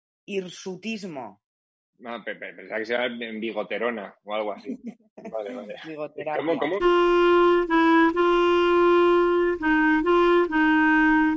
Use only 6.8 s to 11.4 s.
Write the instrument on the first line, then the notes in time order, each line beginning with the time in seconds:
clarinet
6.80 F4
7.67 E4
8.13 F4
9.58 D#4
10.02 F4
10.48 D#4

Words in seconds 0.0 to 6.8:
Hirsutismo. No, pe- pe- pensaba que se llama bigoterona o algo así. Vale, vale. ¿Cómo, cómo?